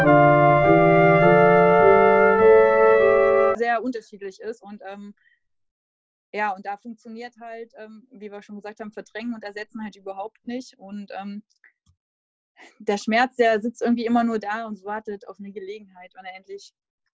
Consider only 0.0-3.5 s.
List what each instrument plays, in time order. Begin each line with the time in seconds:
0.00 tuba D3, trombone F4, horn D5, trumpet F5
0.63 tuba E3, trombone G4
1.21 tuba F3, trombone A4
1.80 tuba G3
2.38 tuba A3, horn C#5, trumpet E5
2.99 trombone G4